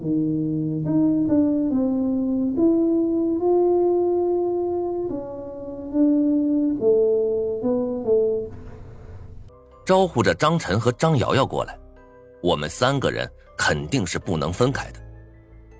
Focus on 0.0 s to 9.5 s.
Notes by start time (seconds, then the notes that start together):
0.00 D#3
0.85 D#4
1.28 D4
1.70 C4
2.56 E4
3.39 F4
5.09 C#4
5.91 D4
6.80 A3
7.62 B3
8.04 A3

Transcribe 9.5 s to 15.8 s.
招呼着张晨和张瑶瑶过来。我们三个人肯定是不能分开的。